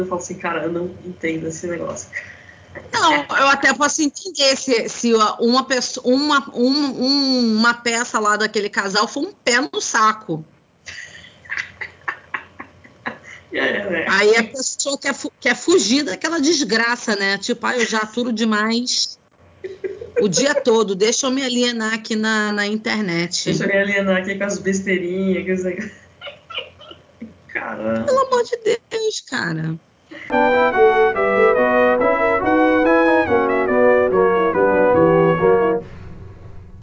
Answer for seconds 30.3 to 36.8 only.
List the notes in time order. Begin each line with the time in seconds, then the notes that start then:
30.30 B3 D4 B4 G5
30.52 E4
30.71 A3 F#4 A4 F#5
31.14 G3 G4 B4 E5
31.35 A3
31.54 B3 F#4 D#5
31.99 C#4 E4 E5
32.19 A#4
32.39 D#4 F#4 B4 F#5
32.83 E4 G#5
33.05 D#4
33.26 A#3 C#4 F#4 F#5
33.48 E5
33.67 B3 D5
34.10 F#3 A#3 C#5
34.35 E4
34.53 G3 B3 D4 B4
34.71 F#3
34.93 E3 G4 C#5
35.39 F#3 A#3 F#4
35.59 E4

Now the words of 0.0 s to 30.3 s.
Eu falo assim, cara, eu não entendo esse negócio. Não, eu até posso entender se, se uma, pessoa, uma, um, uma peça lá daquele casal for um pé no saco. É, né? Aí a pessoa quer, quer fugir daquela desgraça, né? Tipo, ah, eu já aturo demais o dia todo, deixa eu me alienar aqui na, na internet. Deixa eu me alienar aqui com as besteirinhas. Caramba. Pelo amor de Deus, cara.